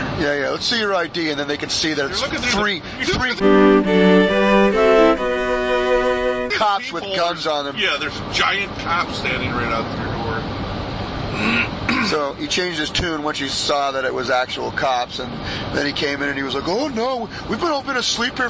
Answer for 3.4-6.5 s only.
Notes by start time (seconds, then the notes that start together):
3.40 G3 B3 D4 G4
3.83 F#3 D4 A4 D5
4.27 G3 G4 B4
4.70 C4 F#4 A4 E5
4.97 E4
5.16 B3 F#4 B4 D#5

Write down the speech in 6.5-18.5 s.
cops with guns on them. Yeah, there's giant cops standing right out their door. So he changed his tune once he saw that it was actual cops, and then he came in and he was like, "Oh no, we've been open asleep here